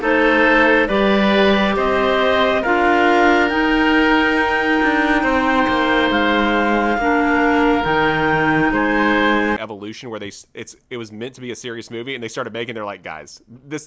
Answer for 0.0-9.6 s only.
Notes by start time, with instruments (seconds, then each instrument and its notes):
0.00 cello A3, clarinet D#4 C5, oboe A4
0.87 cello G3, clarinet G4 D5, oboe B4
1.76 cello C4, oboe C5, clarinet D#5
2.61 cello D4, clarinet F4 F5, oboe A#4
3.48 clarinet D#4 G5, cello D#4
4.83 cello D4
5.22 cello C4, oboe C5
5.67 cello A#3
6.10 cello G#3, clarinet F5
6.97 cello A#3, clarinet D4, oboe A#4
7.82 cello D#3, clarinet D#4 G5
8.71 cello G#3, oboe C5, clarinet G#5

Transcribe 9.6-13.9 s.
Evolution, where they it's it was meant to be a serious movie, and they started making. They're like, guys, this